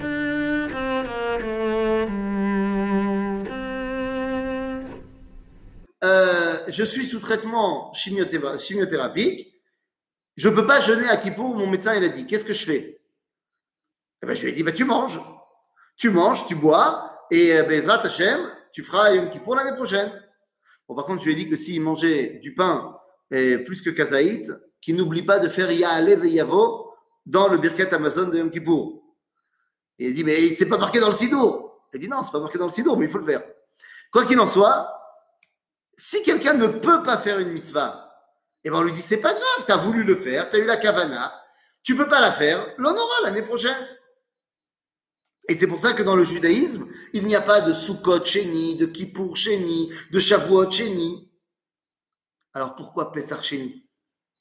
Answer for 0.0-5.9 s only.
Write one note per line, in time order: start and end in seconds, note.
0.00 0.69 D4
0.72 1.05 C4
1.05 1.39 A#3
1.41 2.07 A3
2.07 3.45 G3
3.48 4.86 C4